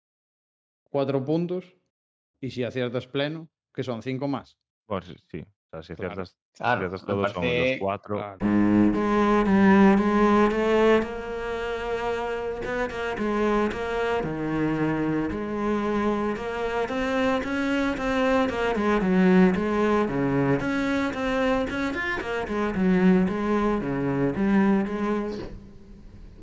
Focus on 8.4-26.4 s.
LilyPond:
\new Staff \with { instrumentName = "cello" } { \time 4/4 \tempo 4 = 113 gis,4 gis4 g4 gis4 | a4 ais2. | b8 ais8 gis4 ais4 dis4~ | dis4 gis2 ais4 |
c'4 cis'4 c'4 ais8 gis8 | fis4 gis4 cis4 cis'4 | c'4 cis'8 f'8 ais8 gis8 fis4 | gis4 cis4 g4 gis4 | }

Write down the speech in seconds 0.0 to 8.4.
cuatro puntos, y si aciertas pleno, que son cinco más. Bueno, sí, sí. O sea, si Claro. aciertas, Claro, aciertas todos son los 4 Claro.